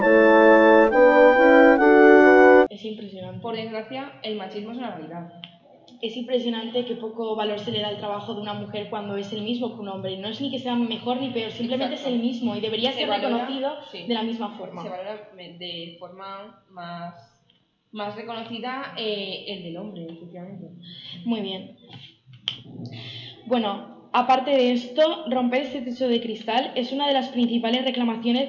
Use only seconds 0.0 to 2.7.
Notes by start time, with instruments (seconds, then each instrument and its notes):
0.00 bassoon A3, horn E4 C#5, clarinet A5
0.90 bassoon B3, horn D4 B4, clarinet G5
1.35 bassoon C#4, horn E4
1.76 bassoon D4, horn F#4 A4, clarinet F#5
2.22 horn B4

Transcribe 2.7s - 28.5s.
Es impresionante. Por desgracia, el machismo es una realidad. Es impresionante que poco valor se le da al trabajo de una mujer cuando es el mismo que un hombre. No es ni que sea mejor ni peor, simplemente es el mismo y debería ser reconocido de la misma forma. Se valora de forma más, más reconocida eh, el del hombre, efectivamente. Muy bien. Bueno, Aparte de esto, romper este techo de cristal es una de las principales reclamaciones